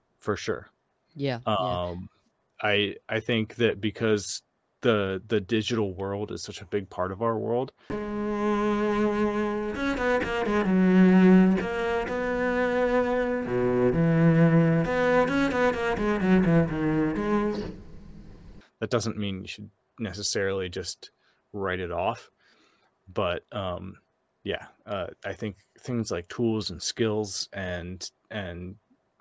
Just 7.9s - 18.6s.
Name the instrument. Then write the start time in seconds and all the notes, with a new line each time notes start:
cello
7.90 G#3
9.75 C#4
9.97 B3
10.23 A#3
10.46 G#3
10.64 F#3
11.60 A#3
12.08 B3
13.46 B2
13.92 E3
14.85 B3
15.28 C#4
15.51 B3
15.74 A#3
15.97 G#3
16.20 F#3
16.45 E3
16.69 D#3
17.14 G#3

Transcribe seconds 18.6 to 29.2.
that doesn't mean you should necessarily just write it off. But um, yeah, uh, I think things like tools and skills and and